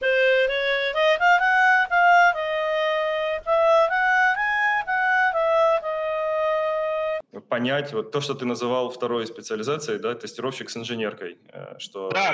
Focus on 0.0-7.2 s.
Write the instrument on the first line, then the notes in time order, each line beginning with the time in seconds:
clarinet
0.01 C5
0.48 C#5
0.94 D#5
1.19 F5
1.39 F#5
1.90 F5
2.33 D#5
3.45 E5
3.89 F#5
4.35 G#5
4.86 F#5
5.32 E5
5.81 D#5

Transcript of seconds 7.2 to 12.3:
понять вот то, что ты называл второй специализацией, да, тестировщик с инженеркой, э, что да,